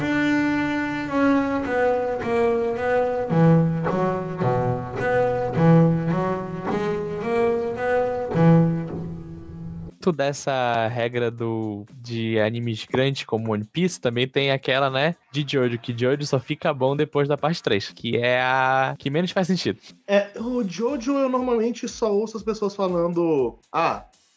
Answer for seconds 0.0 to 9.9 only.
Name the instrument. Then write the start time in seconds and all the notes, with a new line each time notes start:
double bass
0.00 D4
1.09 C#4
1.65 B3
2.22 A#3
2.77 B3
3.30 E3
3.89 F#3
4.42 B2
4.99 B3
5.56 E3
6.11 F#3
6.70 G#3
7.22 A#3
7.76 B3
8.34 E3